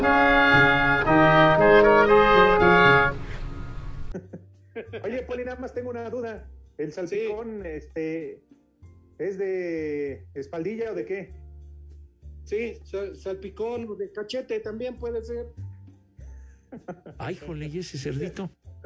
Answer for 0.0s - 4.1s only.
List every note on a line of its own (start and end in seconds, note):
0.00 0.51 C#4
0.00 1.03 C#4
0.00 1.05 G#4
0.00 1.05 F5
0.53 1.04 C#3
1.05 1.57 D#3
1.05 2.08 D#4
1.05 1.58 G4
1.05 1.56 D#5
1.57 2.34 G#3
1.57 1.82 G#4
1.57 1.83 C5
1.82 2.08 A#4
1.82 2.04 C#5
2.04 3.10 G#4
2.04 2.59 C5
2.04 2.56 D#5
2.34 2.59 F#3
2.59 2.84 F3
2.59 3.12 C#5
2.59 3.10 F5
2.84 3.10 C#3